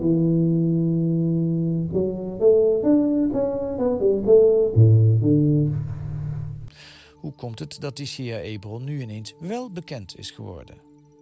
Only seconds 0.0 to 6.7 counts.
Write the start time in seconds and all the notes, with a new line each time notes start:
0.00 E3
1.93 F#3
2.40 A3
2.83 D4
3.33 C#4
3.78 B3
4.00 G3
4.26 A3
4.75 A2
5.21 D3